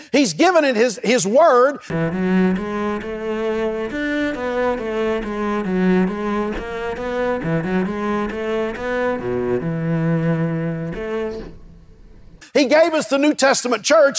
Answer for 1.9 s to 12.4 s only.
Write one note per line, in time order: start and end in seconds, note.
1.90 2.11 E3
2.11 2.56 F#3
2.57 3.01 G#3
3.02 3.90 A3
3.91 4.34 D4
4.34 4.78 B3
4.78 5.22 A3
5.23 5.64 G#3
5.64 6.08 F#3
6.08 6.52 G#3
6.58 6.96 A#3
6.96 7.40 B3
7.43 7.64 E3
7.64 7.85 F#3
7.85 8.29 G#3
8.31 8.75 A3
8.76 9.19 B3
9.19 9.60 B2
9.60 10.92 E3
10.95 11.39 A3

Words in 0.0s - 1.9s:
He's given it his, his word.